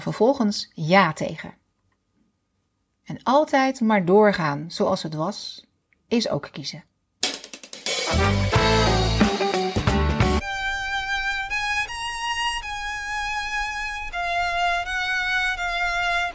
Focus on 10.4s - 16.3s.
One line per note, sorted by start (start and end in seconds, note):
10.40 11.49 G5
11.49 11.86 G#5
11.87 12.61 A#5
12.62 14.10 G#5
14.12 14.85 F5
14.85 15.56 F#5
15.56 16.31 F5